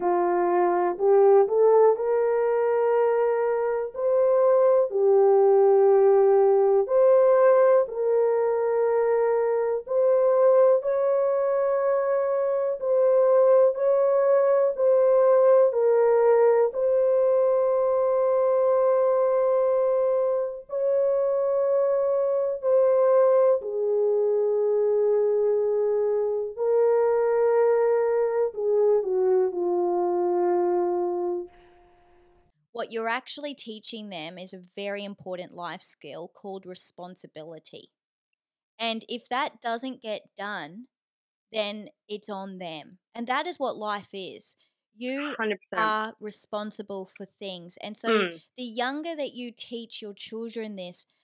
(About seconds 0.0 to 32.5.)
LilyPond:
\new Staff \with { instrumentName = "horn" } { \time 4/4 \tempo 4 = 61 f'4 g'8 a'8 ais'2 | c''4 g'2 c''4 | ais'2 c''4 cis''4~ | cis''4 c''4 cis''4 c''4 |
ais'4 c''2.~ | c''4 cis''2 c''4 | gis'2. ais'4~ | ais'4 gis'8 fis'8 f'2 | }